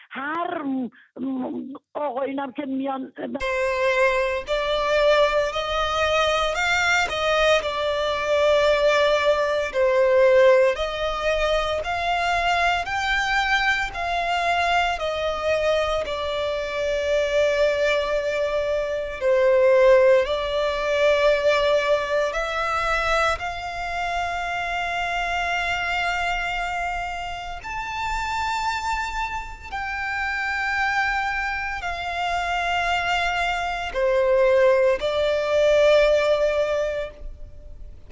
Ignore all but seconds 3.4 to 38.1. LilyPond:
\new Staff \with { instrumentName = "violin" } { \time 4/4 \tempo 4 = 57 c''4 d''4 dis''4 f''8 dis''8 | d''2 c''4 dis''4 | f''4 g''4 f''4 dis''4 | d''2. c''4 |
d''2 e''4 f''4~ | f''2. a''4~ | a''4 g''2 f''4~ | f''4 c''4 d''2 | }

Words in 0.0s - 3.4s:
هر آقایونم که میان